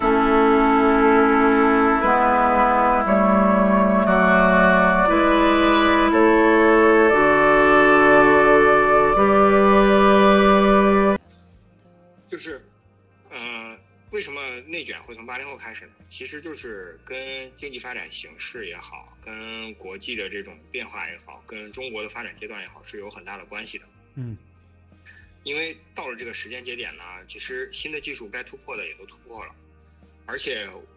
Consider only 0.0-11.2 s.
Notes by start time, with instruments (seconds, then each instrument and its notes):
0.00 bassoon A3, clarinet C#4, oboe E4, flute A4
2.00 bassoon G#3, clarinet B3, flute B4
3.05 bassoon G3, clarinet A3, flute C#5
4.06 bassoon F#3, oboe F#4, flute D5
5.07 bassoon G#3, clarinet E4, oboe B4
6.11 bassoon A3, oboe A4, flute C#5
7.09 bassoon D3, clarinet F#4, flute D5
9.15 bassoon G3, clarinet G4, oboe B4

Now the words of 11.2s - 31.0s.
就是，呃，为什么内卷会从八零后开始呢？其实就是跟经济发展形势也好，跟国际的这种变化也好，跟中国的发展阶段也好，是有很大的关系的。嗯因为到了这个时间节点呢，其实新的技术该突破的也都突破了，而且